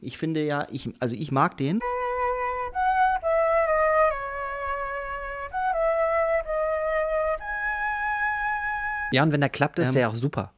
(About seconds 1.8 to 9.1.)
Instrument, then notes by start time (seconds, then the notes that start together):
flute
1.80 B4
2.72 F#5
3.22 E5
3.66 D#5
4.10 C#5
5.51 F#5
5.72 E5
6.44 D#5
7.39 G#5